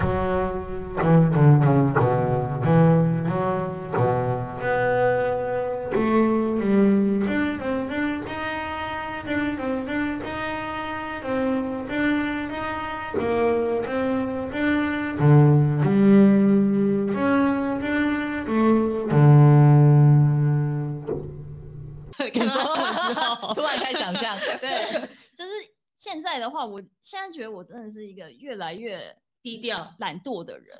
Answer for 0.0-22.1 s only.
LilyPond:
\new Staff \with { instrumentName = "double bass" } { \time 4/4 \tempo 4 = 91 fis4. e8 d8 cis8 b,4 | e4 fis4 b,4 b4~ | b4 a4 g4 d'8 c'8 | d'8 dis'4. d'8 c'8 d'8 dis'8~ |
dis'4 c'4 d'4 dis'4 | ais4 c'4 d'4 d4 | g2 cis'4 d'4 | a4 d2. | }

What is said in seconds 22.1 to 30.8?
跟你说他说之后， 突然开始想象，对，就是现在的话，我现在觉得我真的是一个越来越低调懒惰的人。